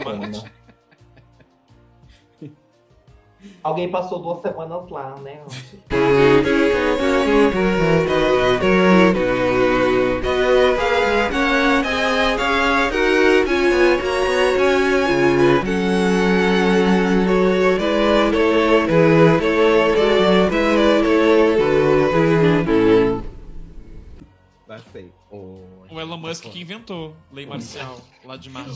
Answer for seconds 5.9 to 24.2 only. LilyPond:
<<
  \new Staff \with { instrumentName = "violin" } { \time 4/4 \tempo 4 = 111 gis'4 cis''2. | dis''4 cis''4 b'2 | dis''4 f''4 fis''4 gis''4 | f''4 fis''4 gis''4 ais''4 |
gis''2 fis''2~ | fis''4 cis''4 d''4 cis''4 | b'4 cis''4 d''4 e''8 d''8 | cis''4 b'2 a'4 | }
  \new Staff \with { instrumentName = "violin" } { \time 4/4 e'8 fis'8 gis'4 fis'8 gis'8 ais'4 | b'4 ais'4 fis'2 | b'2 cis''4 dis''4 | cis''4 ais'4 cis''2~ |
cis''4. b'8 a'2~ | a'2 b'4 a'4 | gis'4 a'2 b'4 | a'2 gis'4 e'4 | }
  \new Staff \with { instrumentName = "viola" } { \time 4/4 cis'8 dis'8 e'8 dis'8 cis'4 fis'4~ | fis'4. e'8 dis'2 | fis'4 gis'4 cis'4 gis'4~ | gis'4 fis'4 f'4 fis'4~ |
fis'4 f'4 cis'2~ | cis'4 fis'4 e'2~ | e'2 fis'4 e'4~ | e'4 fis'4 e'8 d'8 cis'4 | }
  \new Staff \with { instrumentName = "cello" } { \time 4/4 cis4 cis'8 b8 ais8 gis8 fis8 e8 | dis8 b,8 fis4 b,2 | b4 ais8 gis8 ais4 c'4 | cis'4 dis'4 cis'8 b8 ais8 b8 |
cis'4 cis4 fis2~ | fis2 gis4 a4 | e4 a4 gis8 fis8 gis4 | a4 d4 e4 a,4 | }
>>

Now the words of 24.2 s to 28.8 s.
Passei. O Elon Musk que inventou lei marcial lá de Marte.